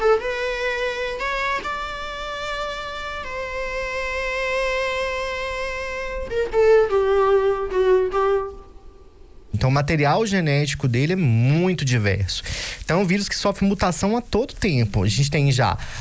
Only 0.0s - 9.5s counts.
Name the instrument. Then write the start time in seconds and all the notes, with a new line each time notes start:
viola
0.00 A4
0.20 B4
1.19 C#5
1.63 D5
3.24 C5
6.30 A#4
6.52 A4
6.89 G4
7.70 F#4
8.11 G4